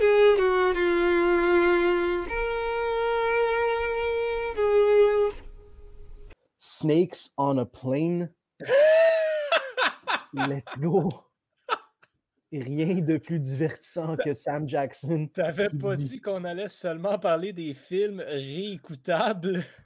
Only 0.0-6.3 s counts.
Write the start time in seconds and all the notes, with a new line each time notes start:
0.00 G#4
0.38 F#4
0.74 F4
2.29 A#4
4.55 G#4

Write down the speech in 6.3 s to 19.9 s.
Snakes on a Plane. Let's go! Rien de plus divertissant que Sam Jackson. T'avais pas dit qu'on allait seulement parler des films réécoutables?